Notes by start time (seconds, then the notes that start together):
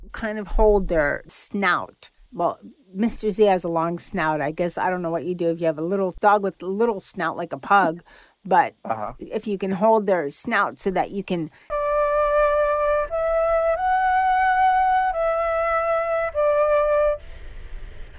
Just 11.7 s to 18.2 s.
11.70 D5
13.09 E5
13.76 F#5
15.12 E5
16.33 D5